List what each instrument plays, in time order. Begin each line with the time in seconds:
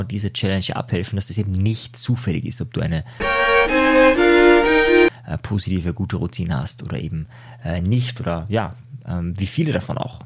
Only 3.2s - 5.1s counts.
3.20 cello A#3, viola A#4, violin C#5 G5
3.66 cello C4, viola D#4, violin C5 G#5
4.15 cello D4, viola F4, violin A#4 F5
4.64 viola D#4, cello D#4, violin G5
4.87 viola F4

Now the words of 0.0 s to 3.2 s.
diese Challenge abhelfen, dass das eben nicht zufällig ist, ob du eine